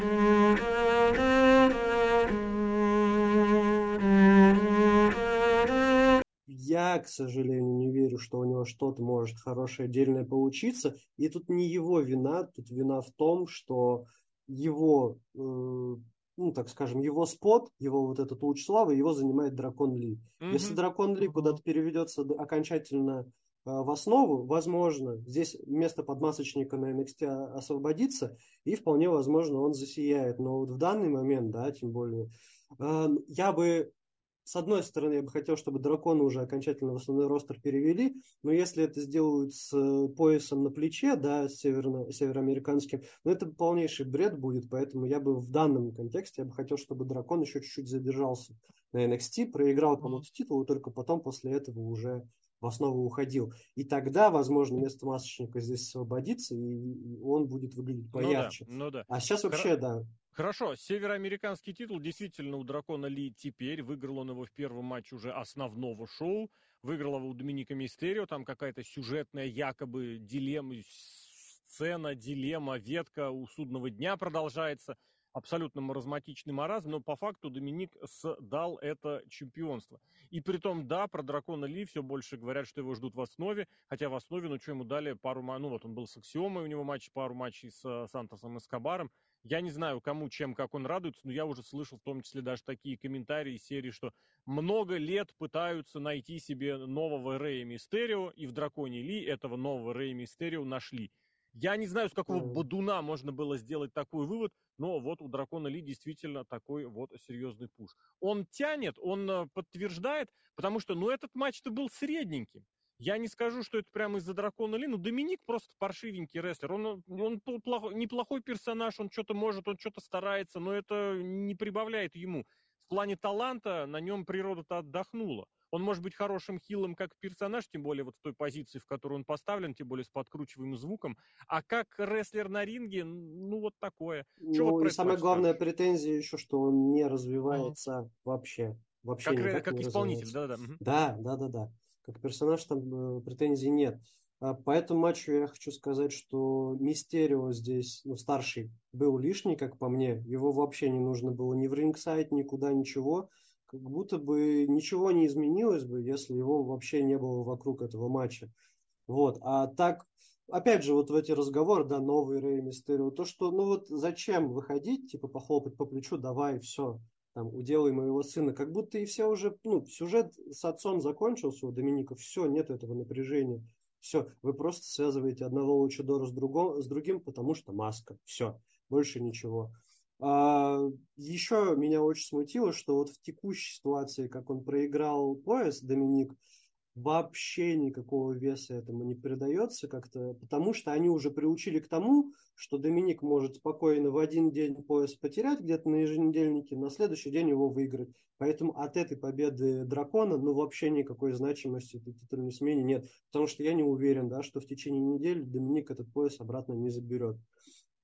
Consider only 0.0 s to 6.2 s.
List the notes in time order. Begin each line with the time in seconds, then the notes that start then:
0.00 G#3
0.58 A#3
1.16 C4
1.71 A#3
2.30 G#3
3.99 G3
4.55 G#3
5.11 A#3
5.68 C4